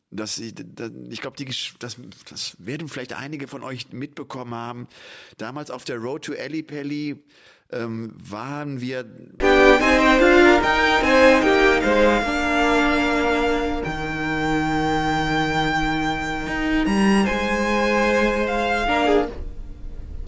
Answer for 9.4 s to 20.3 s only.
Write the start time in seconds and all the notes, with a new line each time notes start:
9.40 B3 D4 G4 G5
9.79 C4 D#4 C5 G#5
9.99 G5
10.19 D4 F4 F5
10.43 A#4
10.60 D#4 G5
11.00 C4 C5 G#5
11.41 A#3 G4 G5
11.80 G#3 C5 F5
12.21 A#3 D4 A#4
13.84 D#3 D#4 G5
16.46 D#4
16.85 G3 A#5
17.23 G#3 C5 G#5
18.47 F5
18.87 A#3 D4 A#4
19.05 G#4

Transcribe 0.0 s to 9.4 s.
Das, ich, ich glaube, das, das werden vielleicht einige von euch mitbekommen haben. Damals auf der Road to Ellipelli ähm, waren wir